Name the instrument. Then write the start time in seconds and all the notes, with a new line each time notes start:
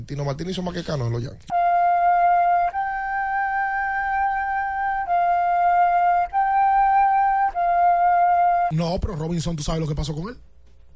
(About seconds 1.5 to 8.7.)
flute
1.50 F5
2.72 G5
5.06 F5
6.31 G5
7.54 F5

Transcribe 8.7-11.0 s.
No, pero Robinson, ¿tú sabes lo que pasó con él?